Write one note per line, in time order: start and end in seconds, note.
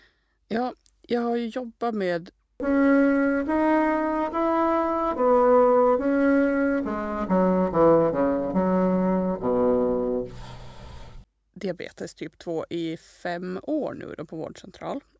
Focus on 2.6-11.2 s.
2.60 3.45 C#4
3.46 4.31 D#4
4.32 5.15 E4
5.15 5.98 B3
5.98 6.82 C#4
6.84 7.26 G#3
7.28 7.70 F#3
7.72 8.11 E3
8.11 8.53 C#3
8.53 9.38 F#3
9.40 10.24 B2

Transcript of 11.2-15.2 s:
diabetes typ 2 i fem år nu då på vårdcentral